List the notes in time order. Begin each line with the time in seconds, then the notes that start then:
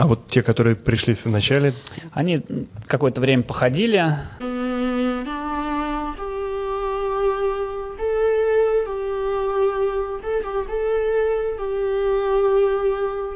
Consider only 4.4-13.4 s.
4.40 B3
5.25 D4
6.17 G4
7.98 A4
8.85 G4
10.22 A4
10.43 G4
10.68 A4
11.58 G4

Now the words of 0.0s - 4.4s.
А вот те, которые пришли в начале, Они какое-то время походили,